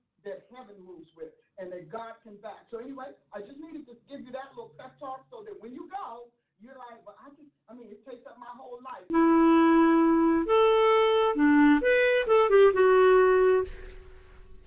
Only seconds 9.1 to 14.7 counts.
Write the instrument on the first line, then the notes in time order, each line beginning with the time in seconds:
clarinet
9.10 E4
10.46 A4
11.35 D4
11.81 B4
12.26 A4
12.49 G4
12.73 F#4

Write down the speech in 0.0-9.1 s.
that heaven moves with and that God can back. So anyway, I just needed to give you that little pep talk so that when you go, you're like, but I just, I mean, it takes up my whole life.